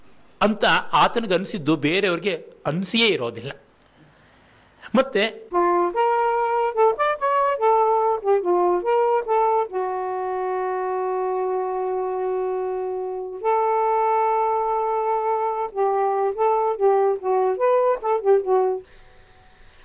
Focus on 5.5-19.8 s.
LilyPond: \new Staff \with { instrumentName = "saxophone" } { \time 4/4 \tempo 4 = 144 f'4 ais'2 a'8 d''8 | cis''4 a'4. g'8 f'4 | ais'4 a'4 fis'2~ | fis'1~ |
fis'2. a'4~ | a'1~ | a'8 g'4. a'4 g'4 | fis'4 b'4 a'8 g'8 fis'4 | }